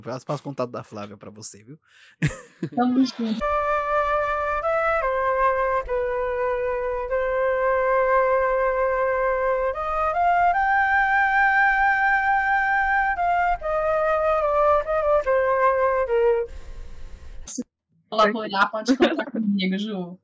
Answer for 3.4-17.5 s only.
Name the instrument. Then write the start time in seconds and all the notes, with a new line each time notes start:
flute
3.40 D5
4.62 E5
5.01 C5
5.87 B4
7.09 C5
9.73 D#5
10.13 F5
10.53 G5
13.16 F5
13.61 D#5
14.42 D5
14.85 D#5
15.02 D5
15.25 C5
16.06 A#4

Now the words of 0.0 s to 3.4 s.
Eu passo o contato da Flávia pra você, viu? Tamo junto.